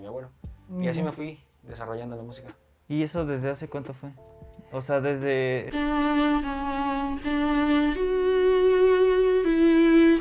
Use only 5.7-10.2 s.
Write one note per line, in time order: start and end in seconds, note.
5.72 6.43 D4
6.43 7.18 C#4
7.24 7.95 D4
7.95 9.44 F#4
9.44 10.19 E4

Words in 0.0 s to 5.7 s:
mi abuelo. Y así me fui desarrollando la música. ¿Y eso desde hace cuánto fue? O sea, desde